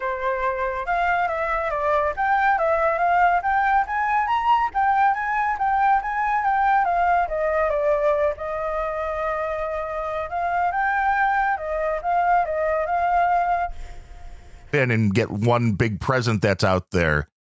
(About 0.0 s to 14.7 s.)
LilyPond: \new Staff \with { instrumentName = "flute" } { \time 4/4 \tempo 4 = 140 c''2 f''4 e''4 | d''4 g''4 e''4 f''4 | g''4 gis''4 ais''4 g''4 | gis''4 g''4 gis''4 g''4 |
f''4 dis''4 d''4. dis''8~ | dis''1 | f''4 g''2 dis''4 | f''4 dis''4 f''2 | }